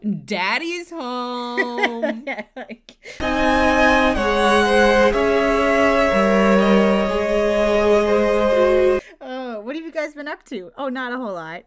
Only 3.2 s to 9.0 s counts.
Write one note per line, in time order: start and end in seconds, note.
3.20 4.16 C4
3.20 4.17 D#4
3.20 4.16 D#5
3.20 4.15 G#5
4.15 5.13 G#3
4.15 6.10 G#4
4.15 4.64 C#5
4.15 5.11 F#5
4.65 5.13 C5
5.13 6.10 C#4
5.13 8.03 C#5
5.13 6.58 E5
6.10 7.07 G3
6.10 7.06 A#4
6.58 8.99 D#5
7.07 8.99 G#3
7.07 8.52 G#4
8.05 8.99 C5
8.52 8.99 F#4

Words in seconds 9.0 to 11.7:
oh what have you guys been up to? Oh not a whole lot.